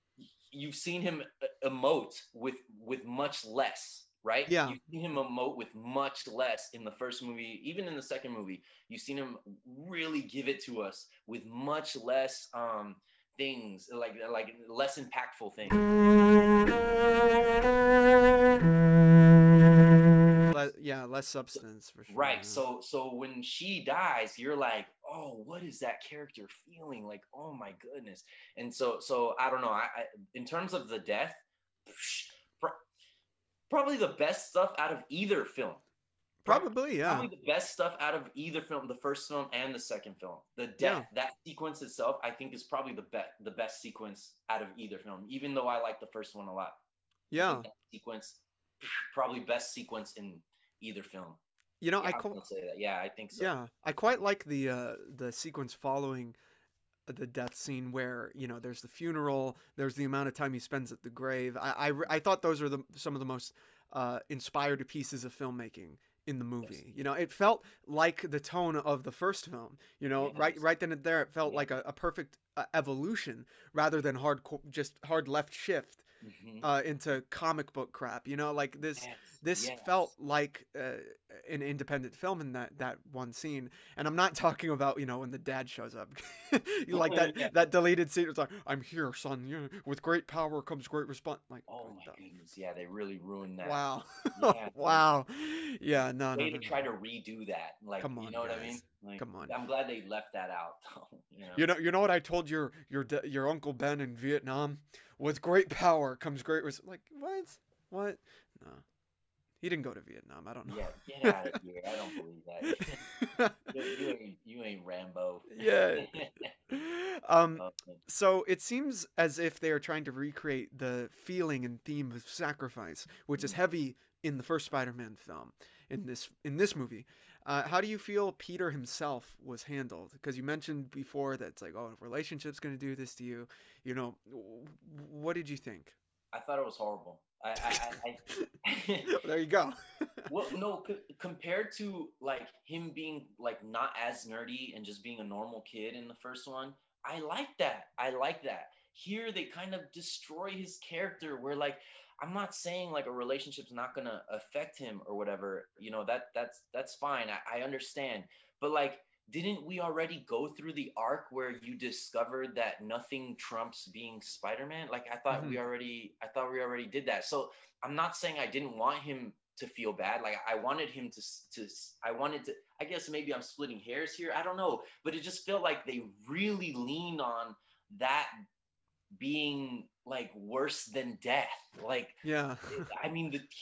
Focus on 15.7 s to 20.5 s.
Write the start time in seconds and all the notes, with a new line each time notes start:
15.70 G#3
16.69 A#3
17.63 B3
18.61 E3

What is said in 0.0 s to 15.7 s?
you've seen him emote with with much less, right? Yeah. You've seen him emote with much less in the first movie, even in the second movie. You've seen him really give it to us with much less um things like like less impactful things.